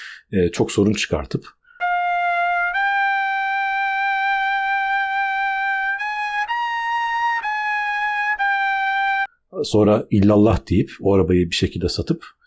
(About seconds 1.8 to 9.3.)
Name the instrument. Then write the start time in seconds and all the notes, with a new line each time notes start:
trumpet
1.80 F5
2.73 G5
5.98 G#5
6.47 A#5
7.42 G#5
8.38 G5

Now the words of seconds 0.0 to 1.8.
e, çok sorun çıkartıp